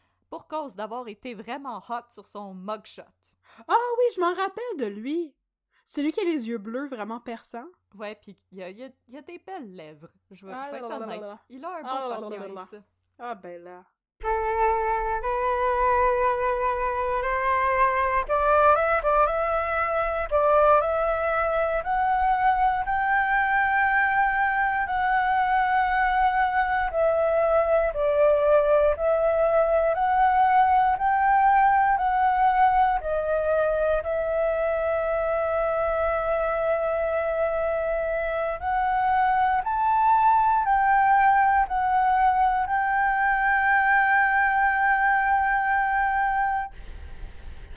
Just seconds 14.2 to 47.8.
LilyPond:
\new Staff \with { instrumentName = "flute" } { \time 4/4 \tempo 4 = 59 a'4 b'2 c''4 | d''8 e''16 d''16 e''4 d''8 e''4 fis''8~ | fis''8 g''2 fis''4.~ | fis''8 e''4 d''4 e''4 fis''8~ |
fis''8 g''4 fis''4 dis''4 e''8~ | e''1 | fis''4 a''4 g''4 fis''4 | g''1 | }